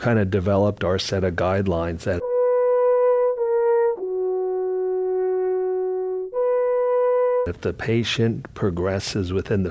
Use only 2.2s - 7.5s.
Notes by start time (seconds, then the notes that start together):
2.20 B4
3.37 A#4
3.97 F#4
6.32 B4